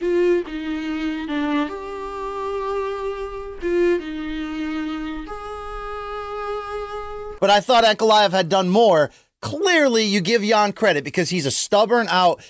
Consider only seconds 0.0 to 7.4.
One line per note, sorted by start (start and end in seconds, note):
0.01 0.43 F4
0.46 1.28 D#4
1.28 1.68 D4
1.68 3.58 G4
3.62 3.99 F4
3.99 5.26 D#4
5.26 7.38 G#4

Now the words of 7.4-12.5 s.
But I thought Ankalaev had done more. Clearly, you give Jan credit because he's a stubborn out.